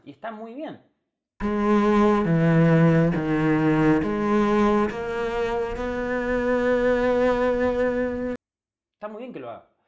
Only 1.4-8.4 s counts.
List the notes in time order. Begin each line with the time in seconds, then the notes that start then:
1.41 G#3
2.25 E3
3.15 D#3
4.02 G#3
4.90 A#3
5.76 B3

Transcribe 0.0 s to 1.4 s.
Y está muy bien.